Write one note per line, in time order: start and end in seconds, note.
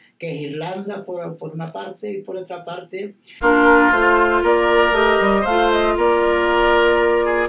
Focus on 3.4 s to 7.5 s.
3.41 3.91 A#3
3.41 3.92 D4
3.41 4.43 F4
3.41 3.92 A#4
3.91 4.42 A3
3.91 4.93 F4
3.91 4.43 C5
4.43 4.92 A#3
4.43 5.41 A#4
4.43 4.95 D5
4.92 5.17 A3
4.92 5.44 G4
4.92 5.45 D#5
5.20 5.45 G3
5.41 5.96 A3
5.41 5.92 C5
5.41 5.71 F5
5.49 7.48 F4
5.71 5.97 D#5
5.97 7.48 A#3
5.97 7.25 A#4
5.97 7.48 D5
7.25 7.48 G#4